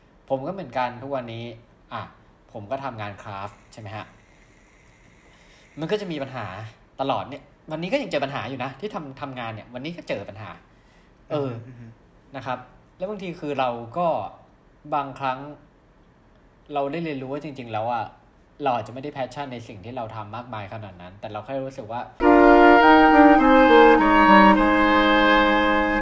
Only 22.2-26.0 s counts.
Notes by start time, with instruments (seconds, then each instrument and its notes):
22.20 bassoon D4, clarinet F4, oboe A#4, flute F5
22.80 bassoon D#4, clarinet D#4, flute G5
23.12 bassoon D4
23.38 bassoon C4, oboe C5, flute G#5
23.67 bassoon A#3
23.97 bassoon G#3, oboe C#5, flute A#5
24.27 bassoon G3
24.55 bassoon G#3, oboe C5, flute G#5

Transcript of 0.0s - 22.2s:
ผมก็เหมือนกันทุกวันนี้อะ ผมก็ทำงาน craft ใช่ไหมฮะ มันก็จะมีปัญหาตลอดเนี่ย วันนี้ก็ยังเจอปัญหาอยู่นะ ที่ทำทำงานเนี่ย วันนี้ก็เจอปัญหาเออมฮึนะครับแล้วบางทีคือเราก็บางครั้งเราได้เรียนรู้ว่าจริง ๆ แล้วอะ เราอาจจะไม่ได้ passion ในสิ่งที่เราทำมากมายขนาดนั้น แต่เราแค่รู้สึกว่า